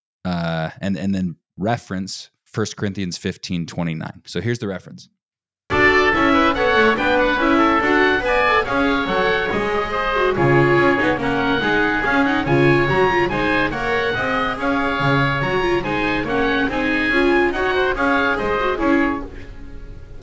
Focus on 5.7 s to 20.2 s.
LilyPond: <<
  \new Staff \with { instrumentName = "oboe" } { \time 4/4 \tempo 4 = 142 d''4 e''4 fis''4 g''8 fis''8 | e''4 fis''4 gis''4 f''4 | fis''4 dis''2 cis''4~ | cis''4 fis''2 f''8 fis''8 |
gis''4 ais''4 gis''4 fis''4~ | fis''4 f''2 ais''4 | gis''4 fis''4 gis''2 | fis''4 f''4 dis''4 cis''4 | }
  \new Staff \with { instrumentName = "oboe" } { \time 4/4 a'4. b'8 cis''4 b'4~ | b'8 a'4. d''4 cis''4~ | cis''2 c''4 gis'4~ | gis'4 ais'4 gis'2 |
cis''2 c''4 cis''4 | dis''4 cis''2. | c''4 cis''4 gis'2 | cis''8 c''8 cis''4 c''4 gis'4 | }
  \new Staff \with { instrumentName = "viola" } { \time 4/4 fis'4 e'4 a'4 d'4 | e'4 fis'4 b'8 a'8 gis'4 | a'4 gis'4. fis'8 f'4~ | f'8 dis'8 cis'4 dis'4 cis'8 dis'8 |
f'4 fis'8 f'8 dis'4 ais'4 | gis'2. fis'8 f'8 | dis'4 cis'4 dis'4 f'4 | fis'4 gis'4. fis'8 e'4 | }
  \new Staff \with { instrumentName = "double bass" } { \time 4/4 d'4 cis'4 b8 a8 b4 | cis'4 d'4 b4 cis'4 | fis4 gis2 cis4 | cis'8 b8 ais4 gis4 cis'4 |
cis4 fis4 gis4 ais4 | c'4 cis'4 cis4 fis4 | gis4 ais4 c'4 cis'4 | dis'4 cis'4 gis4 cis'4 | }
>>